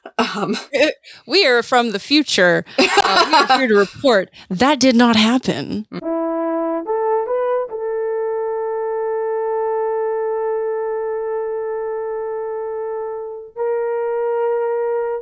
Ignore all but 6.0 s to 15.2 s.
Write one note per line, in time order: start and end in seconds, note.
6.01 6.85 E4
6.85 7.26 A4
7.26 7.68 B4
7.69 13.56 A4
13.56 15.22 A#4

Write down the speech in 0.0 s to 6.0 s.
um, We are from the future. Uh, we are here to report that did not happen.